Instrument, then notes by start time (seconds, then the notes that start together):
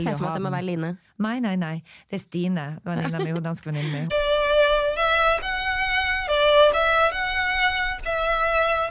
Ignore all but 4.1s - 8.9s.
violin
4.10 D5
4.96 E5
5.42 F#5
6.28 D5
6.73 E5
7.11 F#5
8.05 E5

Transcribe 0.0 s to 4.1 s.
heldig ser for meg at det må være Line. Nei, nei, nei. Det er Stine, venninna mi, hun danske venninnen min.